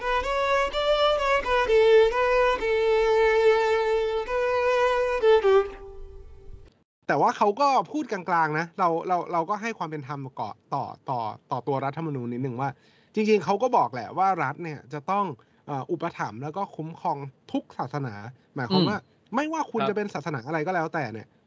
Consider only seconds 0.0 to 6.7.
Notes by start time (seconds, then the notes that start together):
0.00 B4
0.23 C#5
0.73 D5
1.18 C#5
1.44 B4
1.67 A4
2.11 B4
2.60 A4
4.26 B4
5.20 A4
5.42 G4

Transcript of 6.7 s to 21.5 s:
แต่ว่าเขาก็พูดกลางๆนะเราเราเราก็ให้ความเป็นธรรมก่อต่อต่อต่อตัวรัฐธรรมนูญนิดหนึ่งว่าจริง ๆเขาก็บอกแหละว่ารัฐเนี่ยจะต้องเอ่ออุปถัมภ์แล้วก็คุ้มครองทุกศาสนาหมายความอืมว่าไม่ว่าคุณครับจะเป็นศาสนาอะไรก็แล้วแต่เนี่ย